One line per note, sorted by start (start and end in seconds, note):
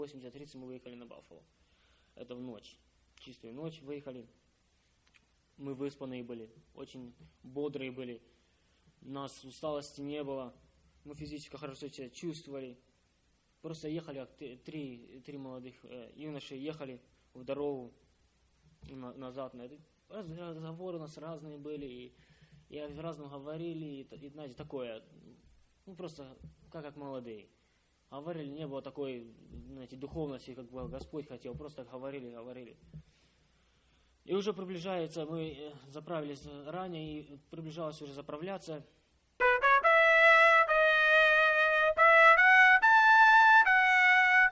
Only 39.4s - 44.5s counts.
39.40 39.61 B4
39.61 39.83 C#5
39.83 40.67 E5
40.67 41.95 D#5
41.96 42.37 E5
42.37 42.79 F#5
42.81 43.65 A5
43.65 44.50 F#5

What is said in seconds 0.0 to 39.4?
80-30 мы выехали на Баффало. Это в ночь, чистую ночь выехали. Мы выспанные были, очень бодрые были, нас усталости не было, мы физически хорошо себя чувствовали. Просто ехали, три, три молодых э, юноши ехали в дорогу назад. Разговоры у нас разные были, и и в разном говорили, и, и знаете, такое, ну просто как, как молодые. Говорили, не было такой, знаете, духовности, как бы Господь хотел, просто говорили, говорили. И уже приближается, мы э, заправились ранее, и приближалось уже заправляться.